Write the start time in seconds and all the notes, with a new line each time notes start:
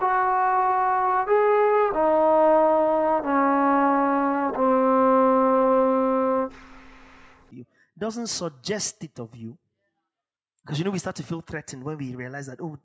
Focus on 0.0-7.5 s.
0.00 F#4
1.26 G#4
1.94 D#4
3.23 C#4
4.55 C4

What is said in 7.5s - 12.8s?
you, doesn't suggest it of you. Because you know, we start to feel threatened when we realize that, oh,